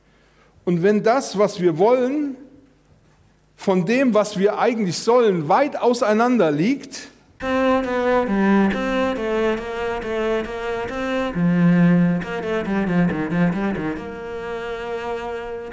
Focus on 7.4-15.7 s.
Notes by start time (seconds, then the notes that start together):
7.41 C4
7.84 B3
8.27 G3
8.73 C4
9.16 A3
9.58 A#3
10.02 A3
10.44 A#3
10.89 C4
11.34 F3
12.23 A#3
12.43 A3
12.66 G3
12.87 F3
13.11 D#3
13.30 F3
13.53 G3
13.76 D#3
13.96 A#3